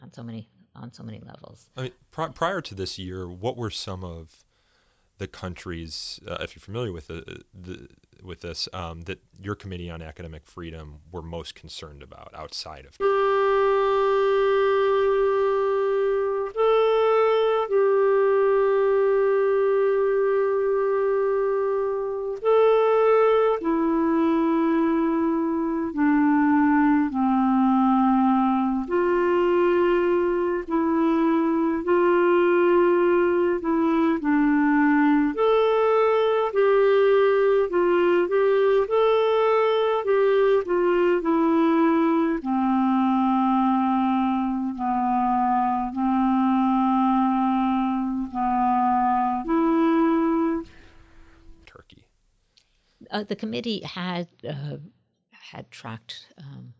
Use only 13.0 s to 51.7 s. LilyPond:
\new Staff \with { instrumentName = "clarinet" } { \time 4/4 \tempo 4 = 51 g'2. a'4 | g'1 | a'4 e'2 d'4 | c'4. f'4. e'4 |
f'4. e'8 d'4 a'4 | g'4 f'8 g'8 a'4 g'8 f'8 | e'4 c'2 b4 | c'2 b4 e'4 | }